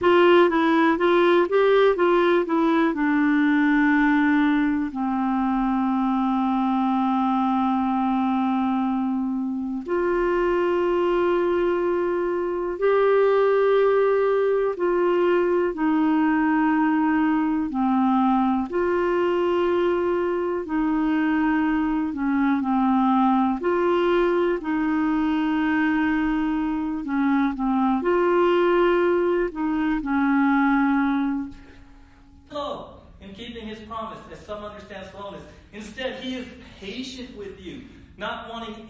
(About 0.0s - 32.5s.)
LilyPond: \new Staff \with { instrumentName = "clarinet" } { \time 4/4 \tempo 4 = 61 f'8 e'8 f'8 g'8 f'8 e'8 d'4~ | d'4 c'2.~ | c'2 f'2~ | f'4 g'2 f'4 |
dis'2 c'4 f'4~ | f'4 dis'4. cis'8 c'4 | f'4 dis'2~ dis'8 cis'8 | c'8 f'4. dis'8 cis'4. | }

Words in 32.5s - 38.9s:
slow in keeping his promise, as some understand slowness. Instead, he is patient with you, not wanting